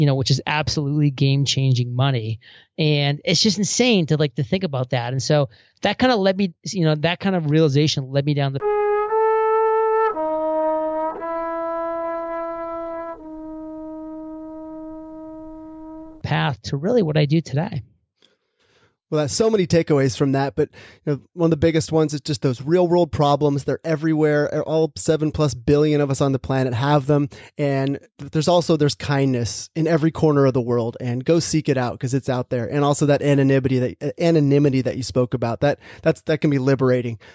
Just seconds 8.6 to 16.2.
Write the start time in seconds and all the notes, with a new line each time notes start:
8.60 G#4
9.09 A4
10.13 D#4
11.16 E4
13.17 D#4